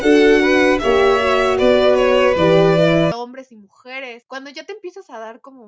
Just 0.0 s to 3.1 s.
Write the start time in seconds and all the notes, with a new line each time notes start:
0.00 D4 F#4 A4 F#5
0.41 B4
0.79 A#3 G4 C#5 E5
1.19 F#4
1.58 B3 B4 D5
1.95 C#5
2.35 E3 G4 D5
2.77 E4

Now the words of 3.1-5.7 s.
hombres y mujeres, cuando ya te empiezas a dar como